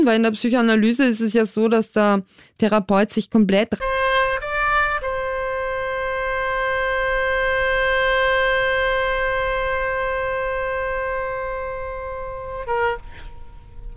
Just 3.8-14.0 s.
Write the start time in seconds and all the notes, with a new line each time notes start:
3.80 C5
4.41 D5
5.01 C5
12.66 A#4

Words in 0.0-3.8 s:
weil in der Psychoanalyse ist es ja so, dass der Therapeut sich komplett